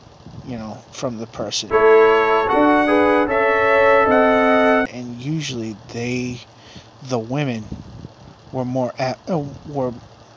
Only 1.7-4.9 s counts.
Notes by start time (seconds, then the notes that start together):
1.70 A3 E4 A4 C#5
2.47 D4 F#4 F#5
2.87 G#4 B4
3.26 C#4 A4 C#5 E5
4.05 C4 D#5 F#5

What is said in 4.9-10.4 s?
And usually they, the women, were more at, uh, were